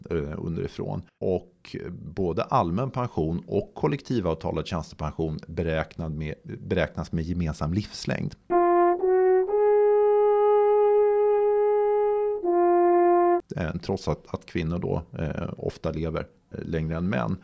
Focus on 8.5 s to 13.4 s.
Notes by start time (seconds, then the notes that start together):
8.50 F4
8.99 F#4
9.47 G#4
12.43 F4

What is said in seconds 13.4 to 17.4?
Eh, trots att, att kvinnor då eh, ofta lever eh, längre än män.